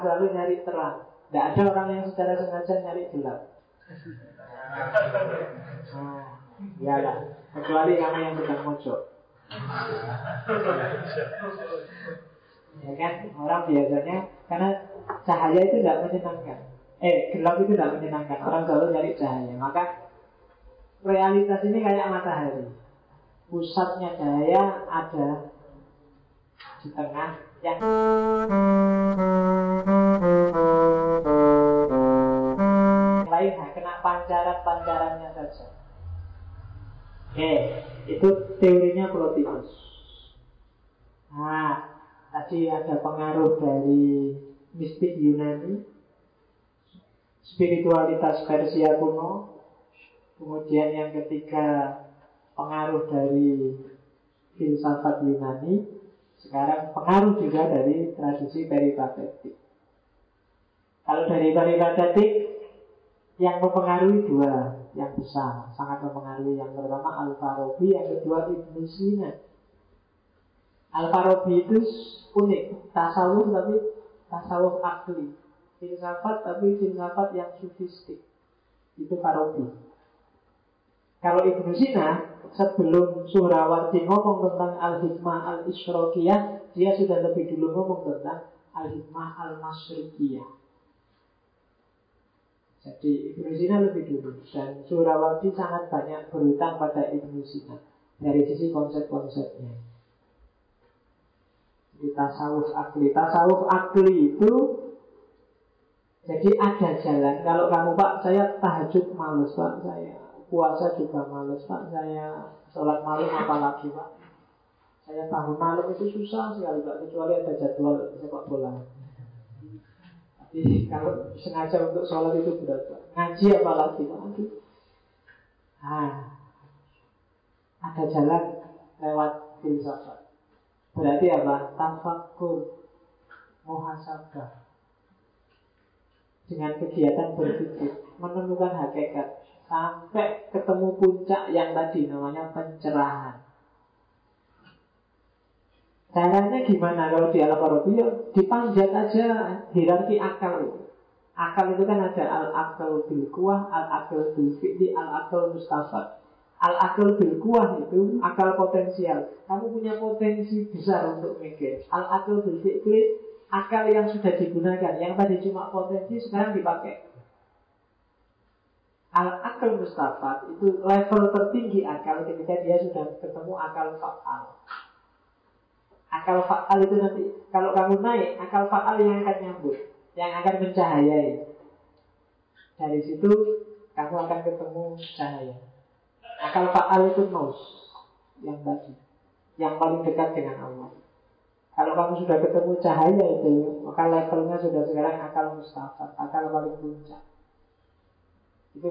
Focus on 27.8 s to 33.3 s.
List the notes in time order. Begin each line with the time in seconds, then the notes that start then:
27.80 A3
28.48 G3
29.16 F#3
29.85 G3
30.20 F3
30.51 E3
31.23 D3
31.87 C3
32.56 G3